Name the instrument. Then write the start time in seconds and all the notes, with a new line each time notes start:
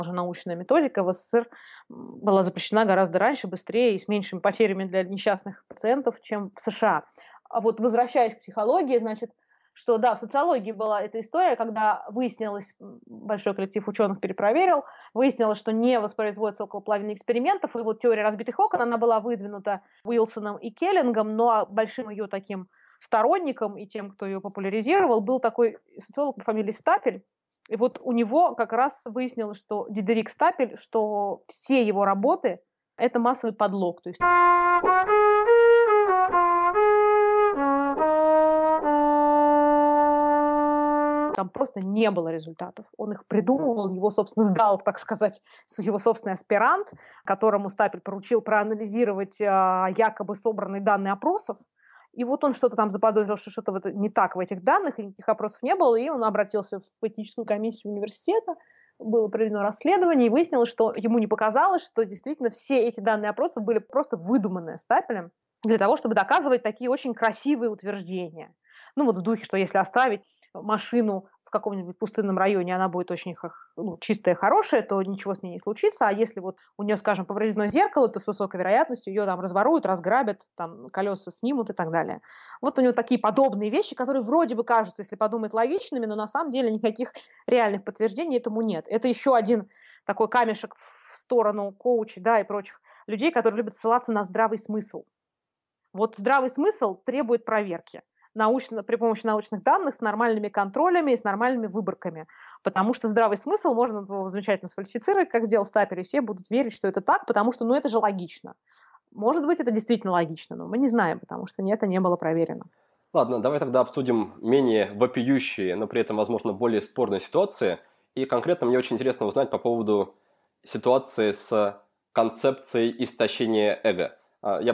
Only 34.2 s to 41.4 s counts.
trombone
34.20 F4
34.85 F#4
35.07 G#4
35.46 A#4
35.87 G#4
36.08 F#4
36.32 F4
36.74 G#4
37.54 C#4
37.98 D#4
38.82 D4